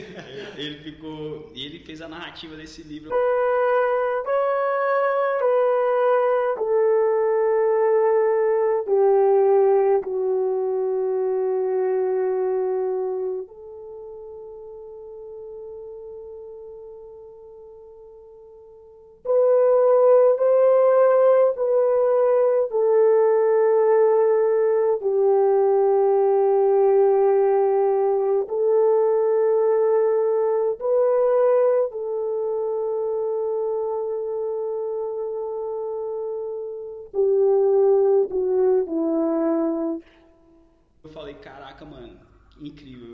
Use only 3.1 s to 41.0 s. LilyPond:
\new Staff \with { instrumentName = "horn" } { \time 4/4 \tempo 4 = 52 b'4 cis''4 b'4 a'4~ | a'4 g'4 fis'2~ | fis'4 a'2.~ | a'2 b'4 c''4 |
b'4 a'2 g'4~ | g'2 a'2 | b'4 a'2.~ | a'4. g'4 fis'8 e'4 | }